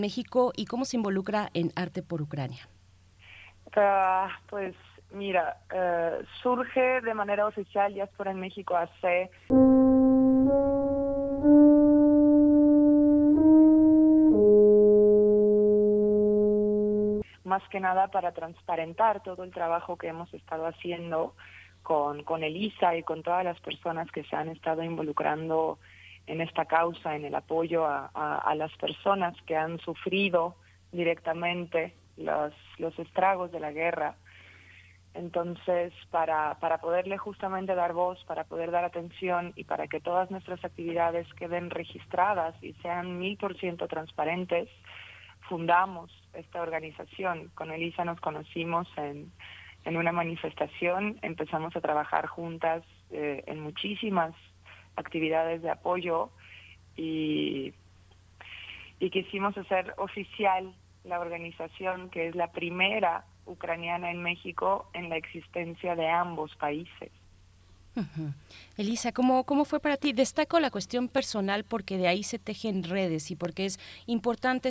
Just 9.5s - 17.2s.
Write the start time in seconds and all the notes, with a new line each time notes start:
9.50 C4
10.44 C#4
11.41 D4
13.35 D#4
14.31 G#3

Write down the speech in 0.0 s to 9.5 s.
México y cómo se involucra en Arte por Ucrania. Ah, pues Mira, eh, surge de manera oficial Diáspora en México hace